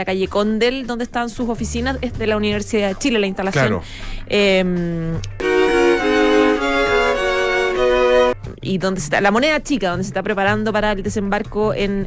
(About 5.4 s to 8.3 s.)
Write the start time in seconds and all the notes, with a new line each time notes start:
5.40 D#4 F#4 A#4 F#5
5.70 C#4 F4
5.98 C4 D#4 G#4
6.56 C#4 G#4 C#5 F5
6.89 B3
7.15 A#3 F#4 F#5
7.76 B3 B4 D#5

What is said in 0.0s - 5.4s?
calle Condel, donde están sus oficinas, es de la Universidad de Chile la instalación. Claro. Eh,